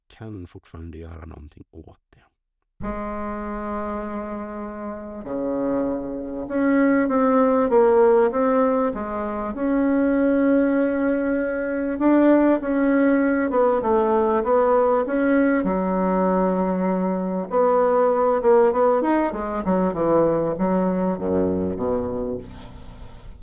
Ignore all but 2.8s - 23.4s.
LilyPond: \new Staff \with { instrumentName = "bassoon" } { \time 4/4 \tempo 4 = 98 gis1 | cis2 cis'4 c'4 | ais4 c'4 gis4 cis'4~ | cis'2. d'4 |
cis'4. b8 a4 b4 | cis'4 fis2. | b4. ais8 b8 dis'8 gis8 fis8 | e4 fis4 fis,4 b,4 | }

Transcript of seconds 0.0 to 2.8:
kan fortfarande göra någonting åt det.